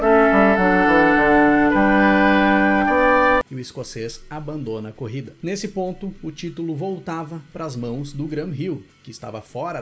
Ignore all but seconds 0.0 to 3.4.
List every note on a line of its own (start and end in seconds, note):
0.00 0.29 A3
0.00 0.57 C#4
0.00 1.70 A4
0.00 0.56 E5
0.32 0.57 G3
0.56 0.86 F#3
0.56 3.41 D4
0.56 1.70 F#5
0.86 1.14 E3
1.15 1.72 D3
1.70 2.87 G3
1.70 2.84 B4
1.70 3.41 G5
2.86 3.41 B3
2.86 3.41 D5